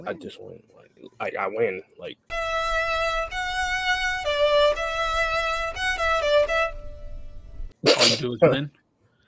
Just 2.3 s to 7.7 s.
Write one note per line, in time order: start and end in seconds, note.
2.30 3.28 E5
3.31 4.24 F#5
4.24 4.73 D5
4.76 5.73 E5
5.75 5.98 F#5
5.98 6.21 E5
6.21 6.46 D5
6.48 6.72 E5